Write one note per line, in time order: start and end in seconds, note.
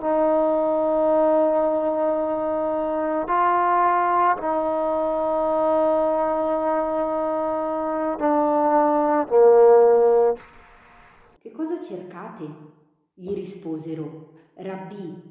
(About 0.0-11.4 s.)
0.00 3.27 D#4
3.27 4.36 F4
4.37 8.19 D#4
8.19 9.27 D4
9.27 10.36 A#3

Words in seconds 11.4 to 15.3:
Che cosa cercate? Gli risposero, Rabbì,